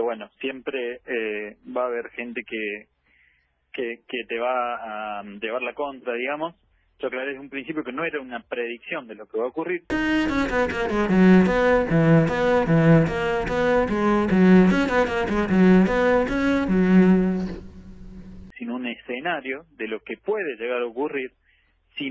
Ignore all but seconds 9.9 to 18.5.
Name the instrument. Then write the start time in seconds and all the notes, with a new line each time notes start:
cello
9.90 D#4
10.29 C#4
10.49 B3
10.71 A#3
10.89 G#3
11.09 F#3
11.45 B3
11.90 E3
12.28 B3
12.66 E3
13.07 A#3
13.48 B3
13.88 G#3
14.30 F#3
14.70 C#4
14.88 B3
15.07 A#3
15.28 G#3
15.49 F#3
15.86 B3
16.28 C#4
16.67 F#3